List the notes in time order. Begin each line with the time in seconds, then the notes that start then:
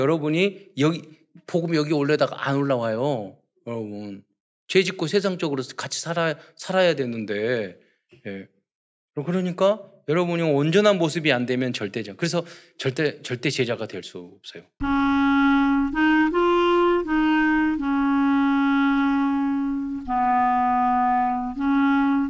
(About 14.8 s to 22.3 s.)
14.81 C#4
15.92 D#4
16.30 F4
17.04 D#4
17.77 C#4
20.06 B3
21.55 C#4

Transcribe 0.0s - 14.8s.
여러분이 여기 복음 여기 올려다가 안 올라와요. 여러분 죄 짓고 세상적으로 같이 살아 살아야 되는데 예. 그러니까 여러분이 온전한 모습이 안 되면 절대죠. 그래서 절대, 절대 제자가 될수 없어요.